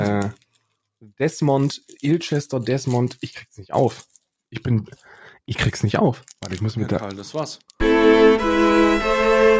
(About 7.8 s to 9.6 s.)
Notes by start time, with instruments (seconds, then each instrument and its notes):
7.80 cello A3, viola C4, violin E4 A4
8.38 cello G#3, viola E4, violin B4 E5
9.01 cello A3, viola A4, violin C5